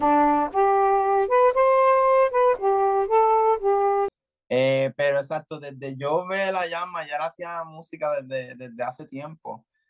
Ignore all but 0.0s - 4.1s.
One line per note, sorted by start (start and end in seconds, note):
0.00 0.50 D4
0.53 1.28 G4
1.28 1.53 B4
1.53 2.30 C5
2.30 2.56 B4
2.58 3.07 G4
3.07 3.58 A4
3.58 4.08 G4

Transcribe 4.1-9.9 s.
Eh, pero exacto, desde yo ver la llama, ya hacía música desde, desde hace tiempo.